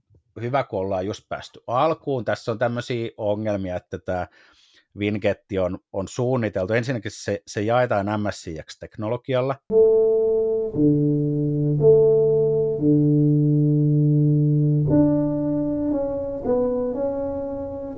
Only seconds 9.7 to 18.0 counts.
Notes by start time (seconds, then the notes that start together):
9.70 A3
10.74 D3
11.80 A3
12.78 D3
14.89 D4
15.91 C#4
16.44 B3
16.94 C#4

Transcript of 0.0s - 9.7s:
hyvä, kun ollaan just päästy alkuun. Tässä on tämmöisiä ongelmia, että tämä Wingetti on, on suunniteltu. Ensinnäkin se, se jaetaan MSCX-teknologialla.